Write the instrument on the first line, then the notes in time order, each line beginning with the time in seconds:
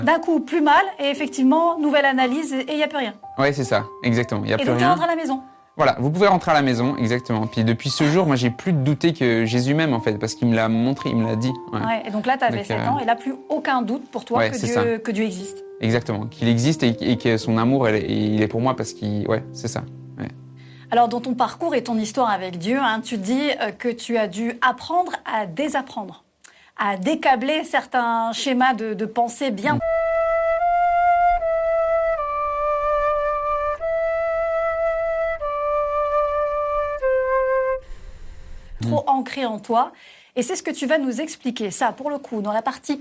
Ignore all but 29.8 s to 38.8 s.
flute
29.80 E5
30.59 F5
31.39 E5
32.16 D5
33.79 E5
35.39 D5
37.01 C5